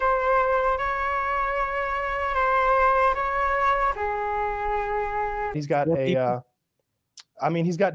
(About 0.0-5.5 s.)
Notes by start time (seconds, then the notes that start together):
0.00 C5
0.78 C#5
2.35 C5
3.14 C#5
3.95 G#4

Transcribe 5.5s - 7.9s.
He's got Four a. Uh, I mean, he's got